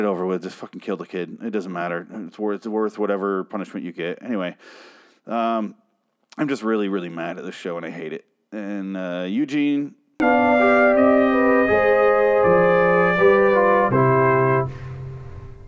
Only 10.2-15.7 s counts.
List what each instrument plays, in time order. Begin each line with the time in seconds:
10.20 tuba B3, trombone D4, horn D5, trumpet F5
10.59 trombone G4
10.94 tuba C4, trumpet D#5
11.32 horn B4
11.67 tuba G#3, trombone G#4, horn C5
12.43 tuba F3, trumpet D5
13.17 tuba G3, trombone G4, horn B4
13.54 trombone F4
13.89 tuba C3, trombone E4, horn G4, trumpet C5